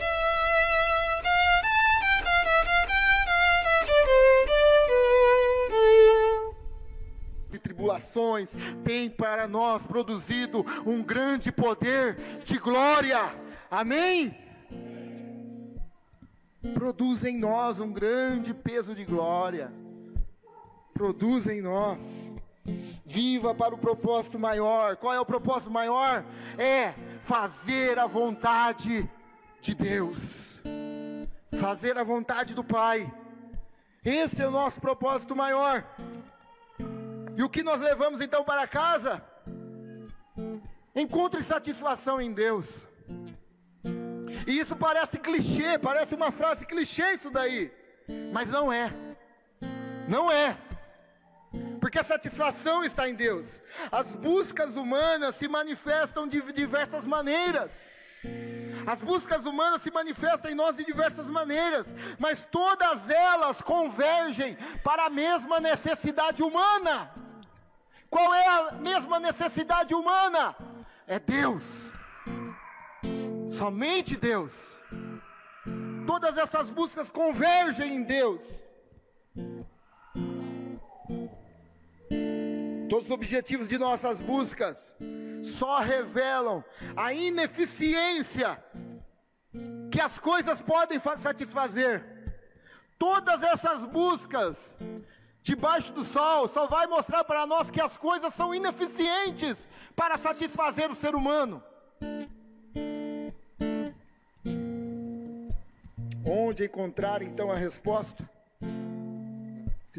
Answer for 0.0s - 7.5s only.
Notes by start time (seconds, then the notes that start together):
0.00 E5
1.24 F5
1.63 A5
2.01 G5
2.25 F5
2.45 E5
2.66 F5
2.88 G5
3.26 F5
3.63 E5
3.88 D5
4.06 C5
4.47 D5
4.88 B4
5.69 A4